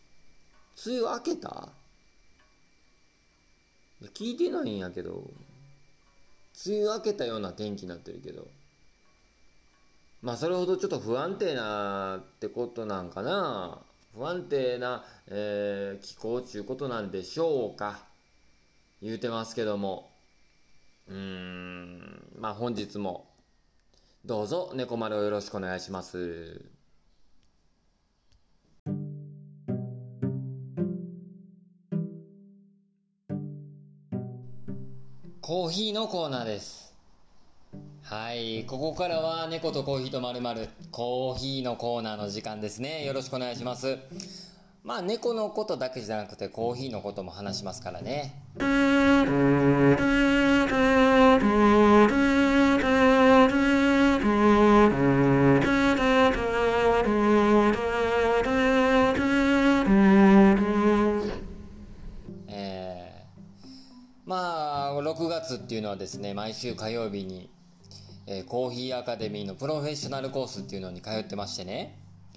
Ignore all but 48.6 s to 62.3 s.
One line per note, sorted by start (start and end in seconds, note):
48.60 49.27 C#4
49.27 49.98 C#3
49.98 50.68 C#4
50.70 51.40 C4
51.41 52.09 G#3
52.09 52.79 C#4
52.81 53.50 C4
53.50 54.20 C#4
54.22 54.90 G#3
54.90 55.61 C#3
55.64 55.97 C#4
55.97 56.33 C4
56.34 57.04 A#3
57.04 57.73 G#3
57.73 58.44 A#3
58.44 59.15 C4
59.17 59.86 C#4
59.86 60.56 G3
60.57 61.28 G#3